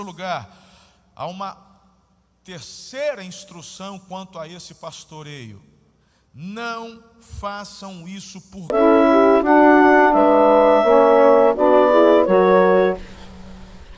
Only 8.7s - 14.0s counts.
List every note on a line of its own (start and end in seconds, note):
8.70 9.41 C#4
8.70 9.43 E4
8.70 9.05 A4
8.70 9.42 E5
9.10 9.41 G4
9.41 10.12 D4
9.41 10.84 D4
9.41 10.12 F#4
9.41 10.12 F#5
10.12 10.83 G#3
10.12 10.82 B4
10.12 11.54 E5
10.82 11.54 A#3
10.82 11.55 C#4
10.82 11.53 C#5
11.55 12.27 B3
11.55 11.91 D4
11.55 11.89 F#4
11.55 12.24 D5
11.89 12.26 E4
11.89 12.25 G#4
12.24 12.97 F#3
12.24 12.97 F#4
12.24 12.97 A#4
12.24 12.95 C#5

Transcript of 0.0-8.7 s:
lugar, há uma terceira instrução quanto a esse pastoreio. Não façam isso por